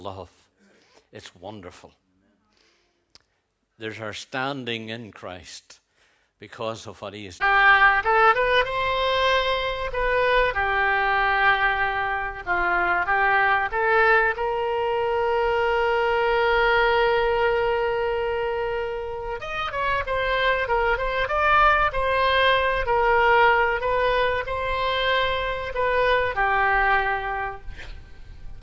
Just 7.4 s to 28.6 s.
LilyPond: \new Staff \with { instrumentName = "oboe" } { \time 4/4 \tempo 4 = 95 g'4 a'8 b'8 c''2 | b'4 g'2. | f'4 g'4 a'4 ais'4~ | ais'1~ |
ais'2. dis''8 cis''8 | c''4 ais'8 c''8 d''4 c''4~ | c''8 ais'4. b'4 c''4~ | c''4 b'4 g'2 | }